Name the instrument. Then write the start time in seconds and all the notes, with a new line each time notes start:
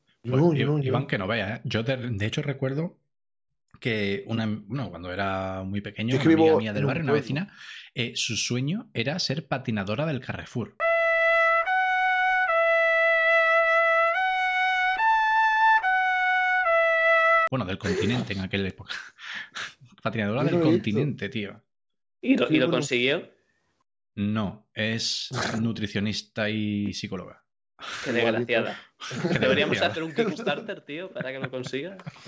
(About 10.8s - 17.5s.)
trumpet
10.80 E5
11.66 F#5
12.47 E5
14.14 F#5
14.97 A5
15.82 F#5
16.64 E5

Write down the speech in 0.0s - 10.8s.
pues- No, pues, Iván, que no vea, ¿eh? Yo de, de hecho recuerdo que una, bueno, cuando era muy pequeño, Yo es que una amiga mía en del un barrio, una vecina, eh, su sueño era ser patinadora del Carrefour.